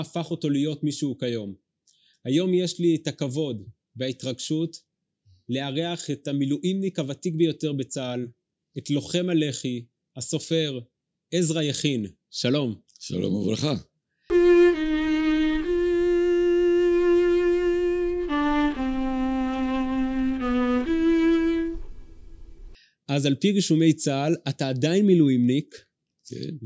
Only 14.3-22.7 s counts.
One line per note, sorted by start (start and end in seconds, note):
14.30 14.73 F4
14.73 15.62 D#4
15.64 18.29 F4
18.29 18.73 D4
18.75 20.40 C4
20.40 20.85 B3
20.86 21.74 E4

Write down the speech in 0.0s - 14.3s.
הפך אותו להיות מי שהוא כיום. היום יש לי את הכבוד וההתרגשות לארח את המילואימניק הוותיק ביותר בצה"ל, את לוחם הלח"י, הסופר, עזרא יכין. שלום. שלום וברכה.